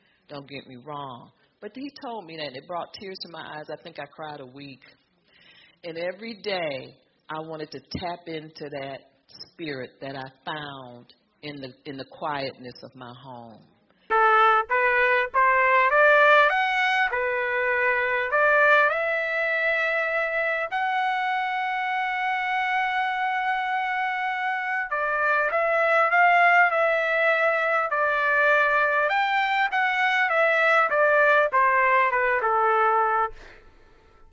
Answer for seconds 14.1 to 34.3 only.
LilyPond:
\new Staff \with { instrumentName = "trumpet" } { \time 4/4 \tempo 4 = 100 a'4 b'4 c''4 d''4 | fis''4 b'2 d''4 | e''2. fis''4~ | fis''1~ |
fis''2 d''4 e''4 | f''4 e''2 d''4~ | d''4 g''4 fis''4 e''4 | d''4 c''4 b'8 a'4. | }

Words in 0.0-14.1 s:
Don't get me wrong. But he told me that, and it brought tears to my eyes. I think I cried a week. And every day, I wanted to tap into that spirit that I found in the in the quietness of my home.